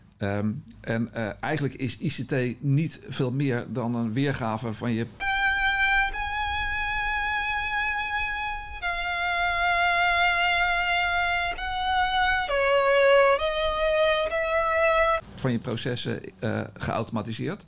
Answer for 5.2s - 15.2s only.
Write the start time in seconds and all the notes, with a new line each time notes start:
5.20 G5
6.13 G#5
8.81 F5
11.57 F#5
12.48 C#5
13.38 D#5
14.30 E5